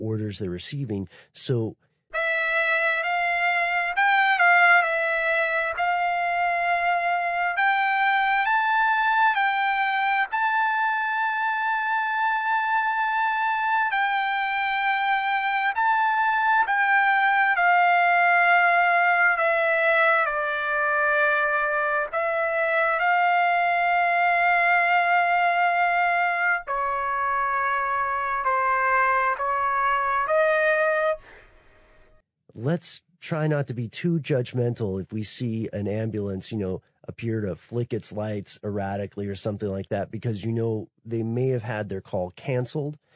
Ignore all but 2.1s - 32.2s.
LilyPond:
\new Staff \with { instrumentName = "trumpet" } { \time 4/4 \tempo 4 = 66 e''4 f''4 g''8 f''8 e''4 | f''2 g''4 a''4 | g''4 a''2.~ | a''4 g''2 a''4 |
g''4 f''2 e''4 | d''2 e''4 f''4~ | f''2. cis''4~ | cis''4 c''4 cis''4 dis''4 | }